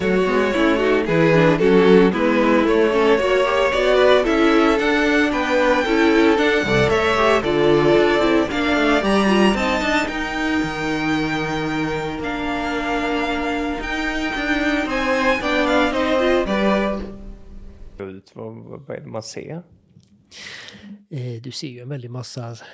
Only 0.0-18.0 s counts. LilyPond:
<<
  \new Staff \with { instrumentName = "violin" } { \time 4/4 \tempo 4 = 113 cis''2 b'4 a'4 | b'4 cis''2 d''4 | e''4 fis''4 g''2 | fis''4 e''4 d''2 |
f''4 ais''4 a''4 g''4~ | g''2. f''4~ | f''2 g''2 | gis''4 g''8 f''8 dis''4 d''4 | }
  \new Staff \with { instrumentName = "violin" } { \time 4/4 fis'4 e'8 fis'8 gis'4 fis'4 | e'4. a'8 cis''4. b'8 | a'2 b'4 a'4~ | a'8 d''8 cis''4 a'2 |
d''2 dis''4 ais'4~ | ais'1~ | ais'1 | c''4 d''4 c''4 b'4 | }
  \new Staff \with { instrumentName = "viola" } { \time 4/4 a8 b8 cis'8 dis'8 e'8 d'8 cis'4 | b4 a8 cis'8 fis'8 g'8 fis'4 | e'4 d'2 e'4 | d'8 a'4 g'8 f'4. e'8 |
d'4 g'8 f'8 dis'2~ | dis'2. d'4~ | d'2 dis'2~ | dis'4 d'4 dis'8 f'8 g'4 | }
  \new Staff \with { instrumentName = "cello" } { \time 4/4 fis8 gis8 a4 e4 fis4 | gis4 a4 ais4 b4 | cis'4 d'4 b4 cis'4 | d'8 c,8 a4 d4 d'8 c'8 |
ais8 a8 g4 c'8 d'8 dis'4 | dis2. ais4~ | ais2 dis'4 d'4 | c'4 b4 c'4 g4 | }
>>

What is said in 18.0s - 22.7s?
ut, vad, vad är det man ser? Eh, du ser ju en väldig massa